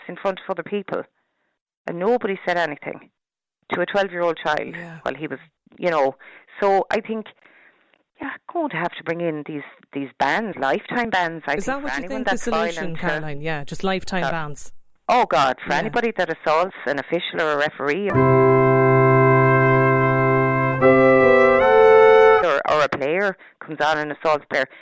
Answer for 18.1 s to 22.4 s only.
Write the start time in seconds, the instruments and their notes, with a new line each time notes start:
18.10 tuba C3, trombone E4, horn G4, trumpet C5
20.80 tuba C4, trombone G4, horn C5, trumpet E5
21.22 tuba B3
21.59 tuba A3, trombone A4, trumpet F#5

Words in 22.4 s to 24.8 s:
or, or a player comes on and assaults a player,